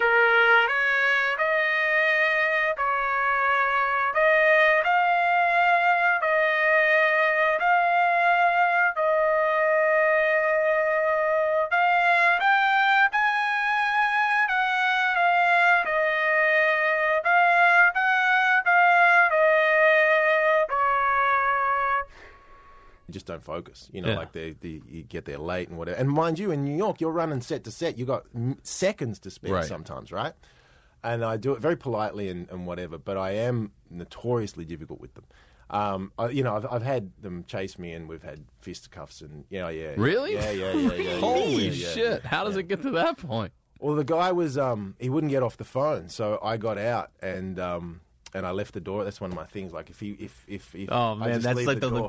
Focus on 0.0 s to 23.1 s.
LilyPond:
\new Staff \with { instrumentName = "trumpet" } { \time 4/4 \tempo 4 = 87 ais'4 cis''4 dis''2 | cis''2 dis''4 f''4~ | f''4 dis''2 f''4~ | f''4 dis''2.~ |
dis''4 f''4 g''4 gis''4~ | gis''4 fis''4 f''4 dis''4~ | dis''4 f''4 fis''4 f''4 | dis''2 cis''2 | }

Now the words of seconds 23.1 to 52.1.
just don't focus. You know, Yeah. like they, they, you get there late and whatever. And mind you, in New York, you're running set to set. You've got seconds to spare Right. sometimes, right? And I do it very politely and, and whatever, but I am notoriously difficult with them. Um, I, you know, I've, I've had them chase me, and we've had fisticuffs, and yeah, yeah, Really? yeah, yeah, yeah, yeah, yeah, Holy yeah, shit! How does it get to that point? Well, the guy was um, he wouldn't get off the phone, so I got out and um, and I left the door. That's one of my things. Like if he if if, if Oh, man, that's like the the- door.